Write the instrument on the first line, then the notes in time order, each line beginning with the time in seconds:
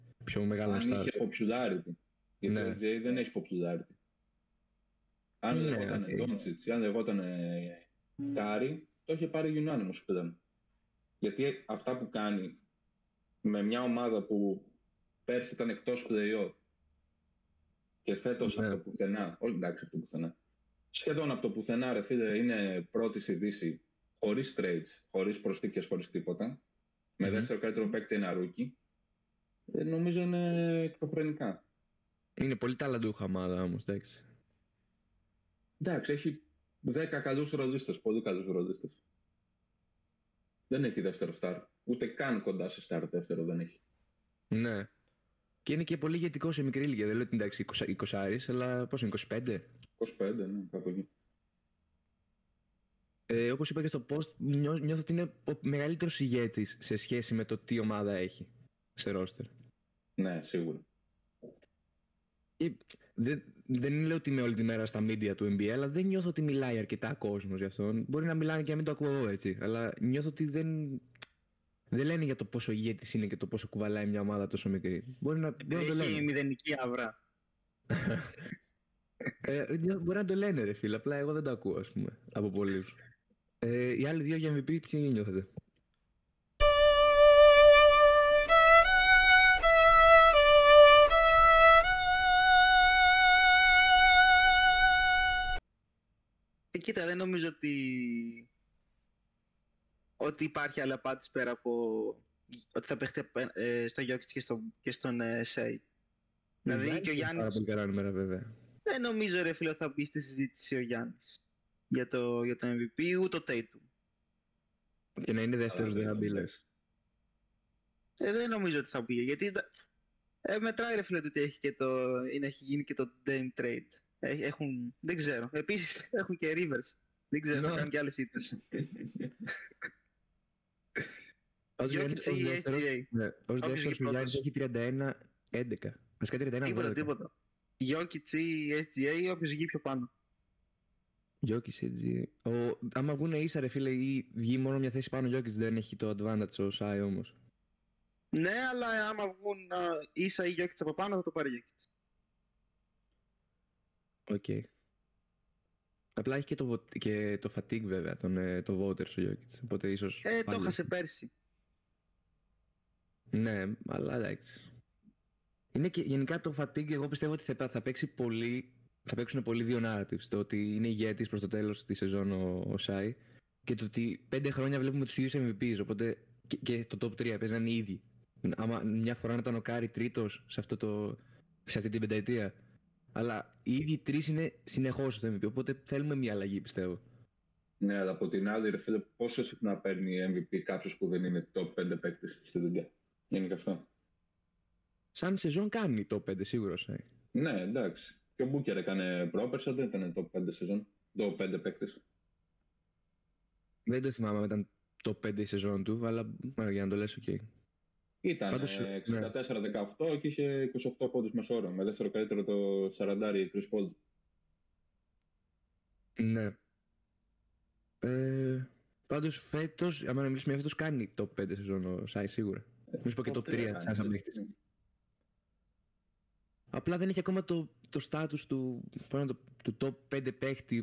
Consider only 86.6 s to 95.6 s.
violin
86.60 D5
88.48 E5
88.84 F#5
89.62 E5
90.33 D5
91.10 E5
91.83 F#5